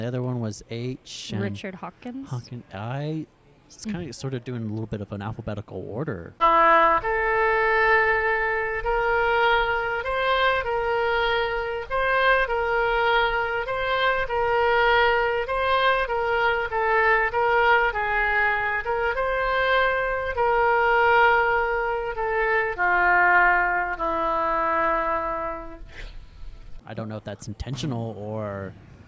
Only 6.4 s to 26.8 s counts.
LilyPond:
\new Staff \with { instrumentName = "oboe" } { \time 4/4 \tempo 4 = 99 e'4 a'2. | ais'2 c''4 ais'4~ | ais'4 c''4 ais'2 | c''4 ais'2 c''4 |
ais'4 a'4 ais'4 gis'4~ | gis'8 ais'8 c''2 ais'4~ | ais'2 a'4 f'4~ | f'4 e'2. | }